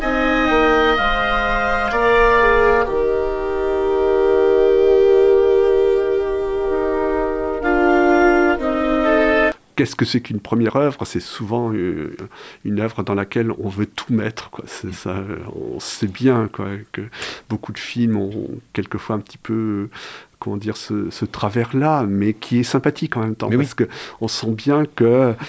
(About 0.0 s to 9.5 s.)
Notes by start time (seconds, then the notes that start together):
0.00 C4 D#4 D#5 G#5
0.46 A#3 G5
0.96 G#3 C5 F5
1.91 A#3 A#4 D5
2.38 G#4
2.85 D#3 G4 A#4 D#5
6.69 D#4
7.61 D4 F4 F5
8.58 C4 D#4 D#5
9.04 A4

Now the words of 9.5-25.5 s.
qu'est-ce que c'est qu'une première œuvre? C'est souvent euh, une œuvre dans laquelle on veut tout mettre. Euh, on sait bien quoi, que beaucoup de films ont quelquefois un petit peu comment dire ce, ce travers-là, mais qui est sympathique en même temps, Mais oui. parce que on sent bien que